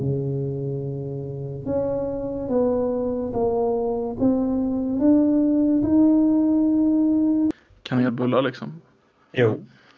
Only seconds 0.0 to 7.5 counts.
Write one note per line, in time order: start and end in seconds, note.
0.00 1.65 C#3
1.65 2.48 C#4
2.48 3.31 B3
3.33 4.16 A#3
4.19 4.98 C4
4.98 5.82 D4
5.83 7.49 D#4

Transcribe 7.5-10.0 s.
kanelbullar liksom. Jo,